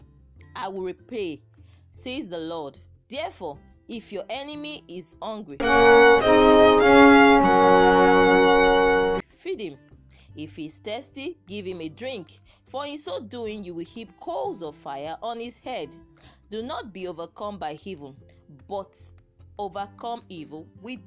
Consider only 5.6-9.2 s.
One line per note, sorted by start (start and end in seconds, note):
5.60 6.20 A#3
5.60 6.22 C#4
5.60 6.22 A#4
5.60 6.20 F#5
6.20 6.81 C4
6.20 6.84 D#4
6.20 7.42 G#4
6.20 6.80 D#5
6.80 7.40 C#4
6.80 9.20 C#4
6.80 7.39 F5
7.40 9.20 F#3
7.40 9.20 A#4
7.40 9.20 F#5